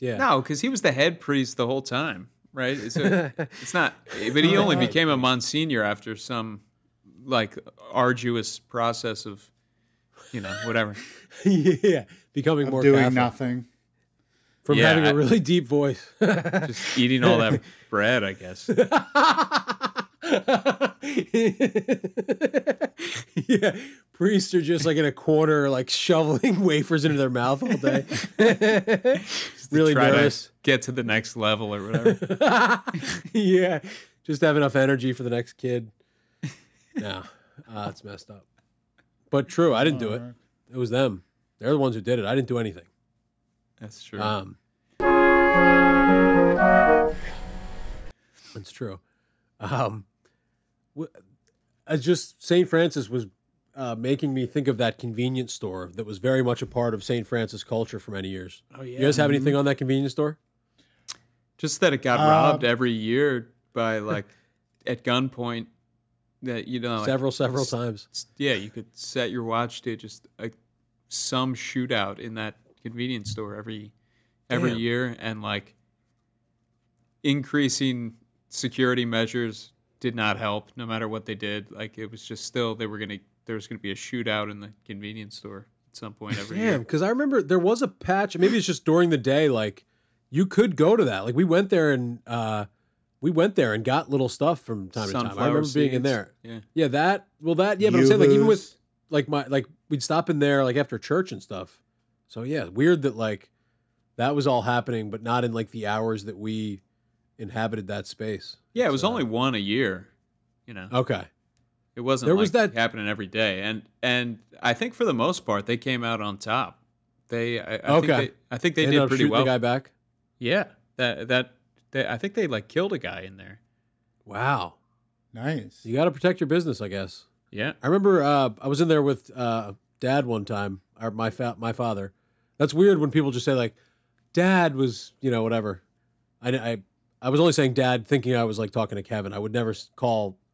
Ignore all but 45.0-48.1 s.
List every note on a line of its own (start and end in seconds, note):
45.00 45.52 C#3
45.00 45.52 F4
45.00 46.55 G#4
45.00 46.06 C#5
45.52 46.05 F3
45.52 46.55 C#4
46.06 46.33 F#3
46.06 46.56 A#4
46.33 46.59 F3
46.55 46.85 F#3
46.55 47.07 A#3
46.55 47.07 F#4
46.55 47.08 D#5
46.85 47.11 D#3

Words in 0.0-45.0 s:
Yeah. No, because he was the head priest the whole time, right? It's, a, it's not, but he only became a Monsignor after some like arduous process of, you know, whatever. yeah. Becoming more doing Catholic. nothing. from Yeah, having I- a really deep voice. Just eating all that bread, I guess. yeah, priests are just like in a corner, like shoveling wafers into their mouth all day. really Try nervous. to get to the next level or whatever. yeah, just have enough energy for the next kid. No, uh, it's messed up. But true, I didn't do it. It was them. They're the ones who did it. I didn't do anything. That's true. Um,